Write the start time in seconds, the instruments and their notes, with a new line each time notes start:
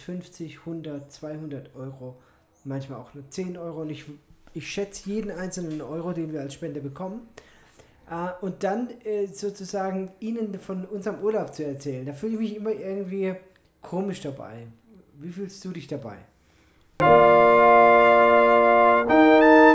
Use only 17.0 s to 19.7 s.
17.00 tuba A#3, trombone F4, horn D5, trumpet F5
19.08 trombone D#4, tuba D#4, horn A#4, trumpet G5
19.40 trumpet A5